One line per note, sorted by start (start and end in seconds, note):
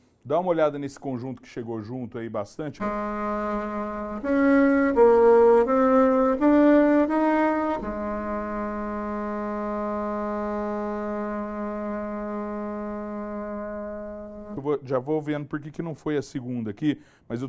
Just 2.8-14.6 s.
2.80 4.21 G#3
4.22 4.94 C#4
4.95 5.65 A#3
5.65 6.36 C4
6.39 7.08 D4
7.08 7.79 D#4
7.81 14.57 G#3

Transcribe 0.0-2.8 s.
Dá uma olhada nesse conjunto que chegou junto aí bastante.